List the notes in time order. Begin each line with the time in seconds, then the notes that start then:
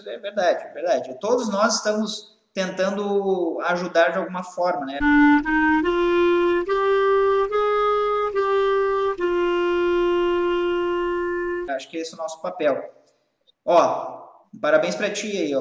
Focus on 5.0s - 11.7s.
5.00 D4
5.42 D#4
5.82 F4
6.66 G4
7.48 G#4
8.32 G4
9.17 F4